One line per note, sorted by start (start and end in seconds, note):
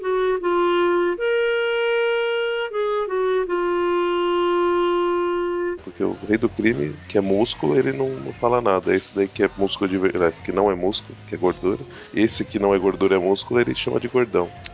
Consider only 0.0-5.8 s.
0.00 0.38 F#4
0.40 1.17 F4
1.17 2.70 A#4
2.70 3.07 G#4
3.07 3.45 F#4
3.46 5.77 F4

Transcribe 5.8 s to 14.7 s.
Porque o rei do crime, que é músculo, ele não, não fala nada. Esse daí que é músculo de verdade, que não é músculo, que é gordura. Esse que não é gordura, é músculo, ele chama de gordão.